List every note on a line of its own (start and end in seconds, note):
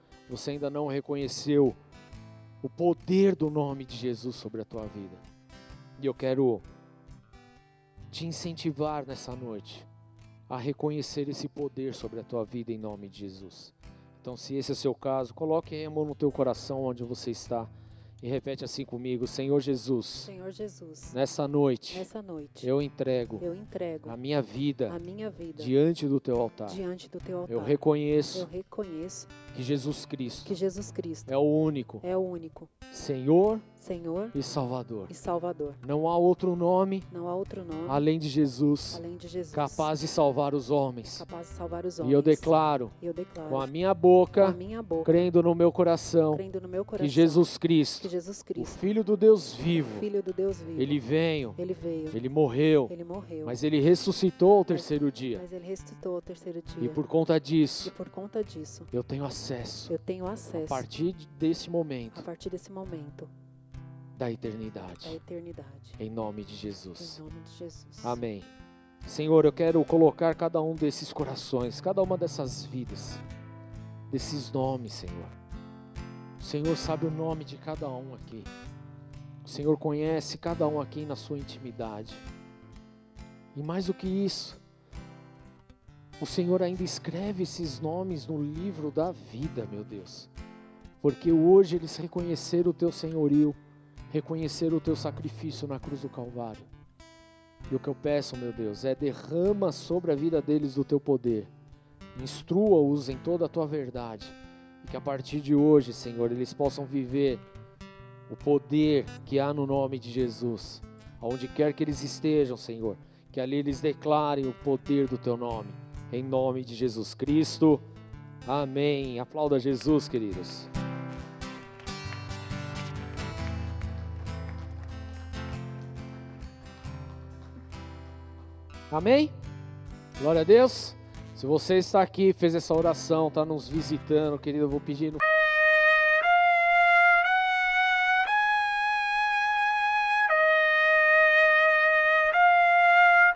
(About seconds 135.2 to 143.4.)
135.20 136.22 D#5
136.22 137.24 F5
137.24 138.26 F#5
138.26 140.28 G#5
140.28 142.32 D#5
142.32 143.34 F5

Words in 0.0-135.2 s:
você ainda não reconheceu o poder do nome de Jesus sobre a tua vida. E eu quero te incentivar nessa noite a reconhecer esse poder sobre a tua vida em nome de Jesus. Então, se esse é o seu caso, coloque a mão no teu coração onde você está e repete assim comigo, Senhor Jesus. Senhor Jesus. Nessa noite. Nessa noite. Eu entrego. Eu entrego. A minha vida. A minha vida. Diante do teu altar. Diante do teu altar. Eu reconheço. Eu reconheço. Que Jesus Cristo. Que Jesus Cristo. É o único. É o único. Senhor Senhor e Salvador. E Salvador. Não há outro nome. Não há outro nome. Além de Jesus. Além de Jesus. Capaz de salvar os homens. Capaz de salvar os homens. E eu declaro. Eu declaro. Com a minha boca. Com a minha boca. Crendo no meu coração. Crendo no meu coração. Que Jesus Cristo. Que Jesus Cristo. O Filho do Deus vivo. O Filho do Deus vivo. Ele veio. Ele veio. Ele morreu. Ele morreu. Mas ele ressuscitou ao terceiro dia. Mas ele ressuscitou ao terceiro dia. E por conta disso. E por conta disso. Eu tenho acesso. Eu tenho acesso. A partir desse momento. A partir desse momento da eternidade. Da eternidade. Em nome de Jesus. Em nome de Jesus. Amém. Senhor, eu quero colocar cada um desses corações, cada uma dessas vidas, desses nomes, Senhor. O Senhor sabe o nome de cada um aqui. O Senhor conhece cada um aqui na sua intimidade. E mais do que isso, o Senhor ainda escreve esses nomes no livro da vida, meu Deus. Porque hoje eles reconheceram o teu senhorio reconhecer o teu sacrifício na cruz do Calvário. E o que eu peço, meu Deus, é derrama sobre a vida deles do teu poder. Instrua-os em toda a tua verdade. E que a partir de hoje, Senhor, eles possam viver o poder que há no nome de Jesus. Aonde quer que eles estejam, Senhor, que ali eles declarem o poder do teu nome. Em nome de Jesus Cristo. Amém. Aplauda Jesus, queridos. Amém? Glória a Deus. Se você está aqui, fez essa oração, está nos visitando, querido, eu vou pedir no